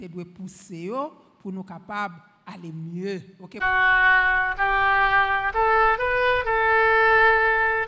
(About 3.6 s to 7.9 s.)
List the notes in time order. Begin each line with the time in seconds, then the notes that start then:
3.60 F#4
4.57 G4
5.54 A4
5.98 B4
6.44 A4